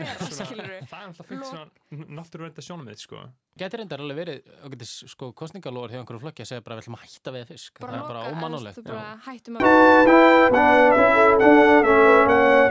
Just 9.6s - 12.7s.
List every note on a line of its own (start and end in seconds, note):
9.60 10.05 D#4
9.60 10.05 F#4
9.60 11.13 B4
9.60 10.06 A5
10.05 10.49 E4
10.05 10.51 E4
10.05 10.50 G5
10.49 10.94 B3
10.49 10.97 D4
10.49 10.91 F#5
10.91 11.40 C#4
10.91 11.35 E5
10.97 11.40 E4
11.13 12.01 A4
11.39 11.84 D4
11.39 11.82 D4
11.39 11.83 F#5
11.82 12.26 A3
11.82 12.70 C#4
11.82 12.27 E5
12.04 12.26 B4
12.26 12.70 A#3
12.26 12.70 C#5
12.26 12.70 F#5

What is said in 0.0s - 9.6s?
vera það er alltaf fyrst svona náttúrulega sjónumið sko. Getur reyndar alveg verið sko kostningalóður hefur einhverju flökk að segja bara við ætlum að hætta veiða fisk. Bara loka, hættum